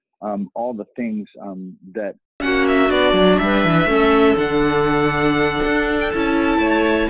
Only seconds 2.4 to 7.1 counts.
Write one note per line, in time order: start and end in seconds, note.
2.40 2.90 A#3
2.40 2.88 C#4
2.40 3.41 F#4
2.40 2.66 F#5
2.67 2.90 E5
2.88 3.13 B3
2.88 3.86 D4
2.88 3.38 D5
3.13 3.37 F#3
3.38 3.64 G3
3.38 3.90 B4
3.38 4.36 E5
3.64 3.85 E3
3.85 4.34 A3
3.85 4.37 C#4
3.85 6.60 A4
4.37 5.59 D3
4.37 6.11 D4
4.37 5.97 F#5
5.64 6.13 D4
6.00 6.10 G5
6.10 6.58 C#4
6.10 7.10 E4
6.10 7.09 A5
6.58 7.07 A3
6.58 7.10 C#5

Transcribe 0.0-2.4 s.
um, all the things um, that